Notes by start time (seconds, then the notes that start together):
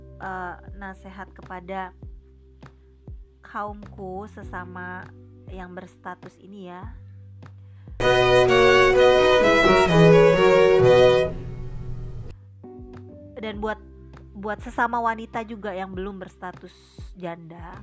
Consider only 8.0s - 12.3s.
8.00 B3 F#4 B4 D#5
8.47 A#3 C#5 F#5
8.93 B3 B4 D#5
9.18 D#4
9.40 G#3 E4 E5
9.64 F#3 F#4 A#4
9.87 E3 G#4 B4 D#5
10.12 C#5
10.33 F#3 F#4 A#4
10.79 B2 B4 D#5